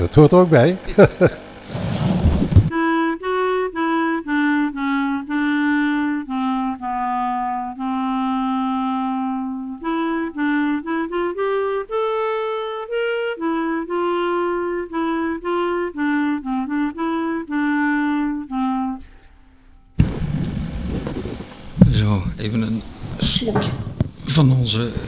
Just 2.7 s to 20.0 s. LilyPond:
\new Staff \with { instrumentName = "clarinet" } { \time 4/4 \tempo 4 = 118 e'4 fis'4 e'4 d'4 | cis'4 d'2 c'4 | b2 c'2~ | c'2 e'4 d'4 |
e'8 f'8 g'4 a'2 | ais'4 e'4 f'2 | e'4 f'4 d'4 c'8 d'8 | e'4 d'2 c'4 | }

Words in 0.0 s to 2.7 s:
Dat hoort er ook bij.